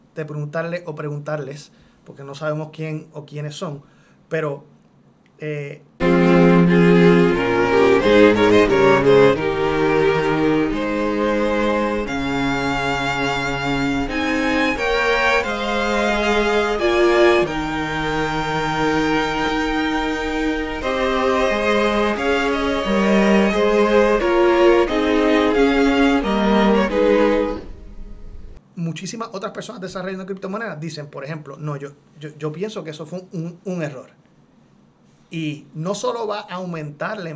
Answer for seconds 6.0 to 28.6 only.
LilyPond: <<
  \new Staff \with { instrumentName = "violin" } { \time 4/4 \tempo 4 = 89 f'4 gis'4 ais'4 c''8 cis''16 dis''16 | cis''8 c''8 ais'2 c''4~ | c''4 f''2. | gis''4 g''4 f''2 |
gis''4 g''2.~ | g''2 dis''2 | f''8 dis''2~ dis''8 cis''4 | dis''4 f''4 dis''8. cis''16 b'4 | }
  \new Staff \with { instrumentName = "violin" } { \time 4/4 c'4 f'4. g'8 gis'8 ais'16 c''16 | ais'8 gis'8 g'2 gis'4~ | gis'1~ | gis'4 cis''4 dis''2 |
d''4 ais'2.~ | ais'2 c''2 | cis''2 c''4 ais'4 | gis'2 ais'4 gis'4 | }
  \new Staff \with { instrumentName = "viola" } { \time 4/4 gis4 c'4 cis'4 dis'8 gis8 | g8 gis8 dis'2.~ | dis'4 cis'2. | dis'4 ais'4 c''4 gis'4 |
f'4 dis'2.~ | dis'2 g'4 gis'4~ | gis'4 ais'4 gis'4 f'4 | dis'4 cis'4 ais4 dis'4 | }
  \new Staff \with { instrumentName = "cello" } { \time 4/4 f2 ais,4 gis,4 | cis4 dis2 gis4~ | gis4 cis2. | c'4 ais4 gis2 |
ais4 dis2. | dis'2 c'4 gis4 | cis'4 g4 gis4 ais4 | c'4 cis'4 g4 gis4 | }
>>